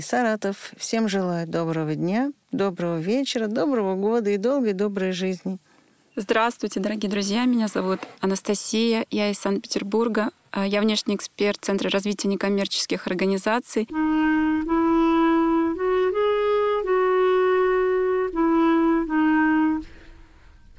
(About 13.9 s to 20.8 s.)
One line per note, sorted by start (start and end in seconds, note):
13.90 14.63 D#4
14.65 15.75 E4
15.75 16.11 F#4
16.11 16.83 G#4
16.83 18.29 F#4
18.32 19.06 E4
19.06 19.79 D#4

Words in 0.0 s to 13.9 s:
Саратов. Всем желаю доброго дня, доброго вечера, доброго года и долгой доброй жизни. Здравствуйте, дорогие друзья. Меня зовут Анастасия. Я из Санкт-Петербурга. А, я внешний эксперт Центра развития некоммерческих организаций.